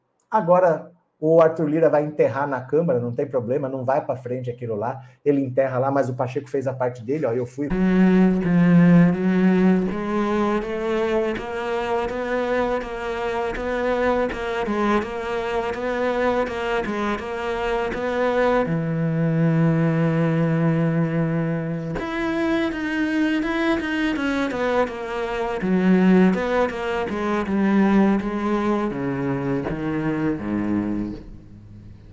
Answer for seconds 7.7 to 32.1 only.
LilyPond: \new Staff \with { instrumentName = "cello" } { \time 4/4 \tempo 4 = 82 fis4 f4 fis4 gis4 | a4 ais4 b4 ais4 | b4 ais8 gis8 ais4 b4 | ais8 gis8 ais4 b4 e4~ |
e2.~ e8 e'8~ | e'8 dis'4 e'8 dis'8 cis'8 b8 ais8~ | ais8 fis4 b8 ais8 gis8 g4 | gis4 cis4 dis4 gis,4 | }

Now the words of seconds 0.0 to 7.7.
Agora o Arthur Lira vai enterrar na Câmara, não tem problema, não vai para frente aquilo lá, ele enterra lá, mas o Pacheco fez a parte dele, ó, eu fui